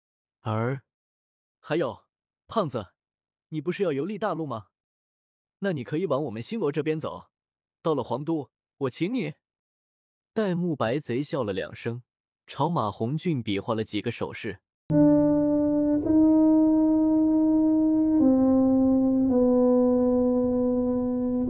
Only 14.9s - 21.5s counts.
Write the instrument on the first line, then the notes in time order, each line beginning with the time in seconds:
tuba
14.90 D4
16.05 D#4
18.20 C4
19.29 B3